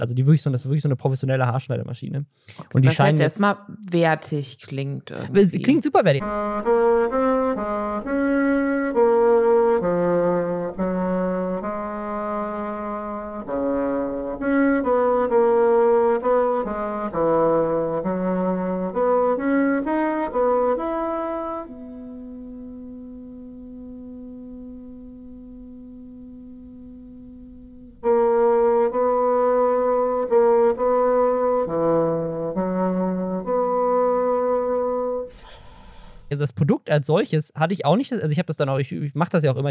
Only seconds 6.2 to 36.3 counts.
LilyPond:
\new Staff \with { instrumentName = "bassoon" } { \time 4/4 \tempo 4 = 66 gis8 ais8 c'8 gis8 cis'4 ais4 | f4 fis4 gis2 | cis4 cis'8 b8 ais4 b8 gis8 | e4 fis4 b8 cis'8 dis'8 b8 |
e'4 b2.~ | b1 | ais4 b4. ais8 b4 | e4 fis4 b2 | }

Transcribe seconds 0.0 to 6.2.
Also die wirklich so, das ist wirklich so eine professionelle Haarschneidemaschine. Okay, und die was scheinen jetzt erstmal wertig klingt. Irgendwie. Es klingt super wertig.